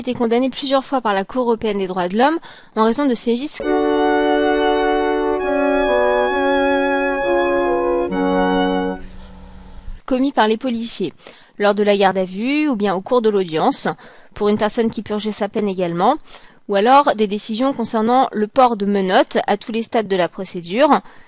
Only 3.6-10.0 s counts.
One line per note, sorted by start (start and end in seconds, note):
3.60 5.41 D4
3.60 7.18 F#4
3.60 5.40 A4
3.60 5.39 F#5
5.39 5.86 C#4
5.39 6.31 D5
5.39 8.07 G#5
5.86 6.29 B3
6.29 7.19 C#4
6.29 7.65 C#5
7.20 8.09 C#3
7.20 8.09 F4
7.65 8.08 B4
8.08 8.98 F#3
8.08 8.98 C#4
8.08 8.97 A#4
8.08 9.00 F#5